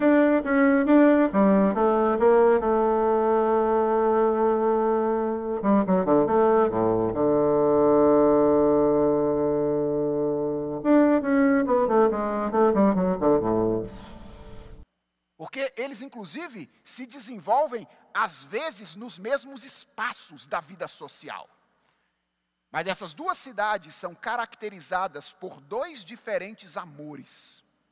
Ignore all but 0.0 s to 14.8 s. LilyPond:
\new Staff \with { instrumentName = "bassoon" } { \time 4/4 \tempo 4 = 139 d'4 cis'4 d'4 g4 | a4 ais4 a2~ | a1~ | a4 g8 fis8 d8 a4 a,8~ |
a,8 d2.~ d8~ | d1~ | d4 d'4 cis'4 b8 a8 | gis4 a8 g8 fis8 d8 a,4 | }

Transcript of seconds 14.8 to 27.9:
Porque eles, inclusive, se desenvolvem, às vezes, nos mesmos espaços da vida social. Mas essas duas cidades são caracterizadas por dois diferentes amores,